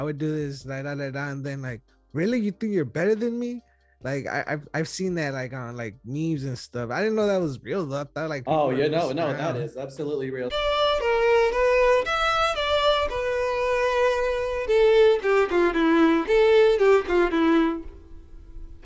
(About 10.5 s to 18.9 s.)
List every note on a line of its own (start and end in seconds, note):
10.50 11.00 D5
11.00 11.52 A#4
11.52 12.04 B4
12.05 12.55 E5
12.55 13.08 D5
13.09 14.67 B4
14.67 15.19 A4
15.22 15.48 G4
15.50 15.73 F4
15.73 16.26 E4
16.27 16.78 A4
16.78 17.05 G4
17.08 17.30 F4
17.30 17.83 E4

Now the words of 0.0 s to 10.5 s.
would do this da, da, da, da. and then like really you think you're better than me like I, I've, I've seen that like on like memes and stuff i didn't know that was real though i thought like Oh yeah, no, no, that is absolutely real.